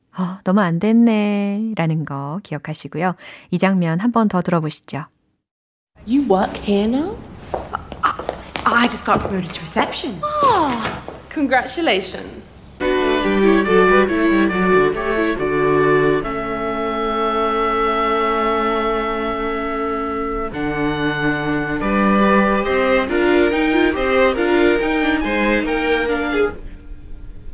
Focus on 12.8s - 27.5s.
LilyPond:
<<
  \new Staff \with { instrumentName = "oboe" } { \time 4/4 \tempo 4 = 140 b'4. cis''8 d''4 cis''4 | d''4 cis''4 d''2 | e''1~ | e''1~ |
e''2 fis''2~ | fis''4 d''2 dis''4 | f''4 g''4 dis''4 f''4 | g''4 gis''4 g''4 f''4 | }
  \new Staff \with { instrumentName = "violin" } { \time 4/4 fis'4 g'4 a'8 b'8 a'4~ | a'1~ | a'1~ | a'1~ |
a'1~ | a'4 b'2 c''4 | ais'2 c''4 ais'4~ | ais'4 c''4 ais'4. gis'8 | }
  \new Staff \with { instrumentName = "viola" } { \time 4/4 d'4. e'8 fis'4 e'4 | fis'4 g'8 e'8 fis'2 | cis'1~ | cis'1~ |
cis'2 d'2~ | d'2 g'2 | f'4 dis'8 f'8 g'4 f'4 | dis'8 d'8 dis'2 d'4 | }
  \new Staff \with { instrumentName = "cello" } { \time 4/4 b8 a8 g4 fis8 g8 a8 g8 | fis8 d8 a4 d2 | a1~ | a1~ |
a2 d2~ | d4 g2 c'4 | d'4 dis'4 c'4 d'4 | dis'4 gis4 ais2 | }
>>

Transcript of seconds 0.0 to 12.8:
어, 너무 안 됐네. 라는 거 기억하시고요. 이 장면 한 번 더 들어보시죠. You work here now? I just got promoted to reception. Congratulations.